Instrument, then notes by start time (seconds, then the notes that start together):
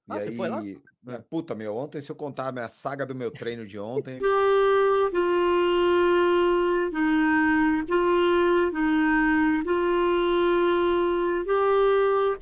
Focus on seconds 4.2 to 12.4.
clarinet
4.20 G4
5.11 F4
6.91 D#4
7.88 F4
8.71 D#4
9.64 F4
11.45 G4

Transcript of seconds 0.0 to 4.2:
Ah, e você aí, foi lá? É, puta, meu, ontem se eu contar a minha saga do meu treino de ontem...